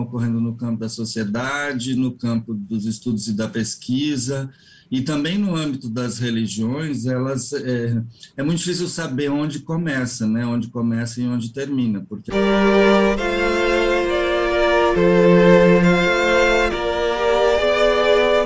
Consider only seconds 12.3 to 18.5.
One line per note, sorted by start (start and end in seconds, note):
12.30 13.18 G3
12.30 13.18 G4
12.30 13.16 A#4
12.30 13.17 D5
13.16 14.04 A3
13.16 17.15 F4
13.16 14.48 C5
13.16 14.05 F5
14.04 14.92 A#3
14.04 14.95 D5
14.49 14.93 A#4
14.94 16.04 F3
14.94 15.82 A4
14.94 15.83 C5
15.82 16.70 C5
15.82 16.70 F5
16.04 16.70 A3
16.70 17.59 A#3
16.70 17.58 A#4
16.70 18.45 D5
17.15 17.57 G4
17.57 18.45 B3
17.57 18.45 G#4
17.57 18.45 D5